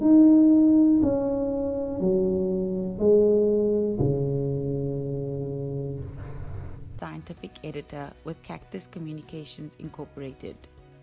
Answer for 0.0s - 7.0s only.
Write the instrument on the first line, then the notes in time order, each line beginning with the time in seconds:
tuba
0.00 D#4
1.02 C#4
2.00 F#3
2.99 G#3
3.99 C#3